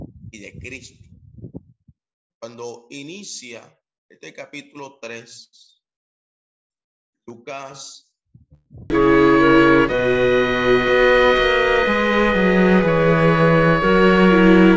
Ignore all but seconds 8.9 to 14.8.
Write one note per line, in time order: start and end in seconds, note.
8.90 9.89 C#3
8.90 9.88 E4
8.90 9.39 G#4
8.90 9.88 C#5
9.39 9.88 A#4
9.88 10.87 B2
9.88 11.85 F#4
9.88 13.81 B4
9.88 12.83 D#5
10.87 11.36 B3
11.37 11.86 A#3
11.86 12.34 G#3
11.86 13.82 G#4
12.34 12.83 F#3
12.83 13.81 E3
12.83 14.76 C#5
13.81 14.76 F#3
13.81 14.31 F#4
13.81 14.76 A#4
14.31 14.76 E4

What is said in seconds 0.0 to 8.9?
y de Cristo. Cuando inicia este capítulo 3, Lucas